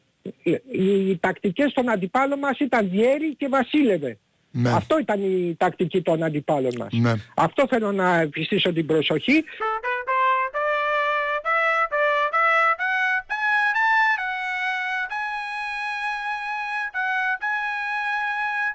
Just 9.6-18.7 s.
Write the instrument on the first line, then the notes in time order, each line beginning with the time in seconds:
trumpet
9.60 A4
9.83 B4
10.07 C5
10.53 D5
11.43 E5
11.91 D5
12.31 E5
12.78 F#5
13.29 G#5
13.74 A5
14.17 F#5
15.09 G#5
16.93 F#5
17.40 G#5